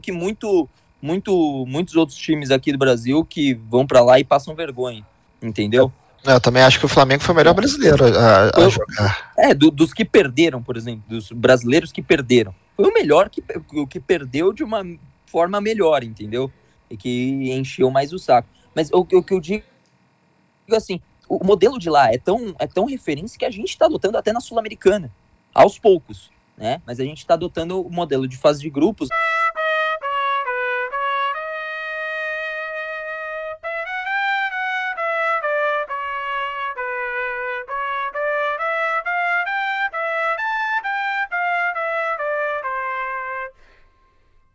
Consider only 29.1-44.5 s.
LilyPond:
\new Staff \with { instrumentName = "trumpet" } { \time 4/4 \tempo 4 = 133 e''4 dis''4 cis''4 b'4 | cis''4 dis''2.~ | dis''2 e''8 fis''8 g''4 | fis''4 e''4 d''4 cis''4~ |
cis''4 b'2 cis''4 | d''4 e''4 f''4 g''4 | e''4 a''4 g''4 f''4 | e''4 d''4 c''2 | }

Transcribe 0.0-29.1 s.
que muito, muito, muitos outros times aqui do Brasil que vão para lá e passam vergonha, entendeu? Eu também acho que o Flamengo foi o melhor brasileiro a, a Eu- jogar. É, do- dos que perderam, por exemplo, dos brasileiros que perderam. Foi o melhor que, o que perdeu de uma forma melhor, entendeu? E que encheu mais o saco. Mas o, que- o que eu digo assim, o modelo de lá é tão, é tão referência que a gente está adotando até na Sul-Americana, aos poucos, né? Mas a gente está adotando o modelo de fase de grupos